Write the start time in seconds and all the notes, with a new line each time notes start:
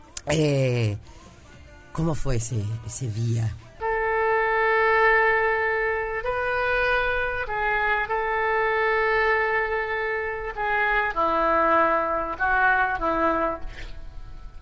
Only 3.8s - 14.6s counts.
3.80 A4
6.24 B4
7.47 G#4
8.08 A4
10.55 G#4
11.14 E4
12.38 F#4
12.99 E4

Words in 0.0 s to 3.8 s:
Eh, ¿Cómo fue ese, ese día?